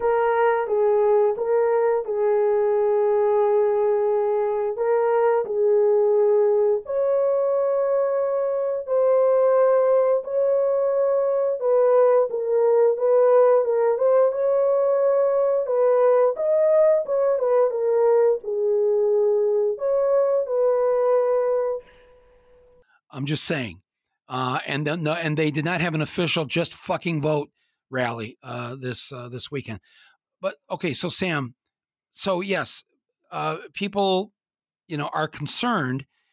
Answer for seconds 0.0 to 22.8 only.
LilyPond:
\new Staff \with { instrumentName = "horn" } { \time 4/4 \tempo 4 = 88 ais'4 gis'4 ais'4 gis'4~ | gis'2. ais'4 | gis'2 cis''2~ | cis''4 c''2 cis''4~ |
cis''4 b'4 ais'4 b'4 | ais'8 c''8 cis''2 b'4 | dis''4 cis''8 b'8 ais'4 gis'4~ | gis'4 cis''4 b'2 | }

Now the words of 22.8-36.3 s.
I'm just saying. Uh, and then, no, and they did not have an official just fucking vote rally uh, this uh, this weekend. But okay, so Sam, so yes, uh, people, you know, are concerned,